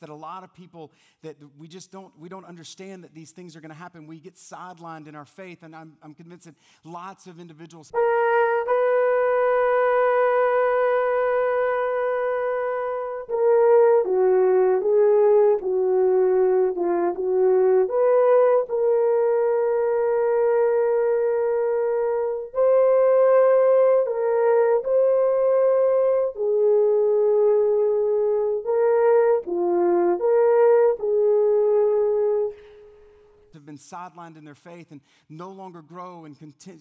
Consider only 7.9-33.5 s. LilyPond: \new Staff \with { instrumentName = "horn" } { \time 4/4 \tempo 4 = 78 ais'4 b'2.~ | b'2. ais'4 | fis'4 gis'4 fis'4. f'8 | fis'4 b'4 ais'2~ |
ais'2. c''4~ | c''4 ais'4 c''2 | gis'2. ais'4 | f'4 ais'4 gis'2 | }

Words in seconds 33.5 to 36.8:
have been sidelined in their faith and no longer grow and continue,